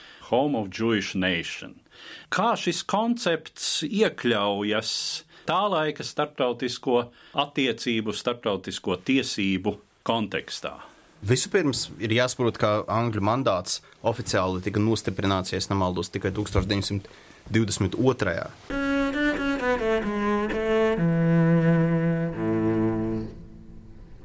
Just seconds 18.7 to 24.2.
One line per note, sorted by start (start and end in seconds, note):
18.70 19.14 C#4
19.14 19.36 D4
19.37 19.59 C#4
19.59 19.79 B3
19.79 20.02 A3
20.03 20.49 G#3
20.52 20.97 A3
20.97 22.33 E3
22.34 23.25 A2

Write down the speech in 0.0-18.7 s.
Home of Jewish Nation. Kā šis koncepts iekļaujas tā laika starptautisko attiecību, starptautisko tiesību kontekstā? Vispirms ir jāsaprot, ka Angļu mandāts oficiāli tika nostiprināts, ja nemaldos, tikai 1922.